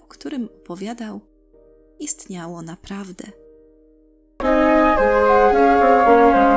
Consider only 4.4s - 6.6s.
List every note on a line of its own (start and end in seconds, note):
4.40 4.95 C4
4.40 4.96 D#4
4.40 4.96 D#5
4.40 5.24 G#5
4.96 5.51 G#3
4.96 6.06 G#4
4.96 5.51 C5
5.26 5.52 F#5
5.51 5.78 C#4
5.51 6.33 C#5
5.51 6.57 F5
5.80 6.05 C4
6.05 6.32 A#3
6.05 6.57 C#4
6.33 6.57 G#3
6.33 6.57 C5